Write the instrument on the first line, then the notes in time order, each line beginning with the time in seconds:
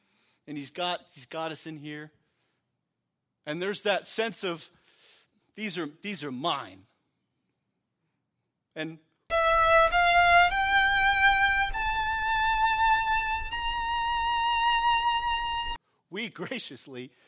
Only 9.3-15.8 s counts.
violin
9.30 E5
9.91 F5
10.50 G5
11.73 A5
13.51 A#5